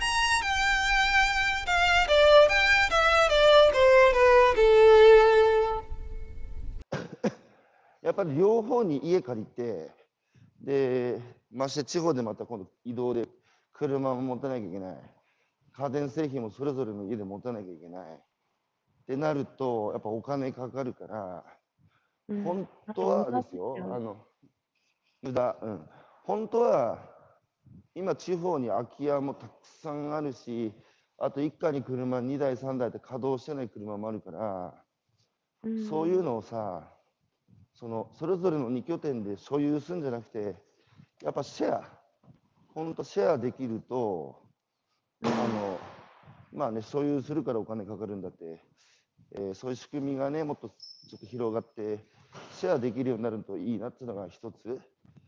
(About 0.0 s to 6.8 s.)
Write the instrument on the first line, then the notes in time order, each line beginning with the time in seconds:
violin
0.00 A#5
0.42 G5
1.66 F5
2.07 D5
2.48 G5
2.90 E5
3.29 D5
3.73 C5
4.13 B4
4.56 A4